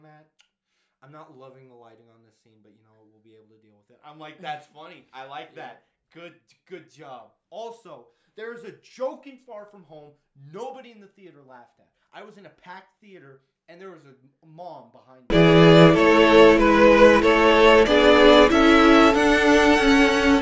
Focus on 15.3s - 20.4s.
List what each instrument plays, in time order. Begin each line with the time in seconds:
15.30 cello E3, viola E4, violin G#4 D5
15.93 cello A3, violin A4 C#5
16.58 cello G#3, violin B4
17.22 cello A3, violin A4 C#5
17.85 cello B3, viola D4, violin G#4 D5
18.48 cello C#4, viola E4, violin A4 E5
19.14 cello D4, viola D4, violin F#5
19.77 viola C#4, cello C#4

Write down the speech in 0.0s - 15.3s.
that? I'm not loving the lighting on this scene, but you know we'll be able to deal with it. I'm like, that's funny. I like that. Good, good job. Also, there's a joke in Far From Home nobody in the theater laughed at. I was in a packed theater, and there was a mom behind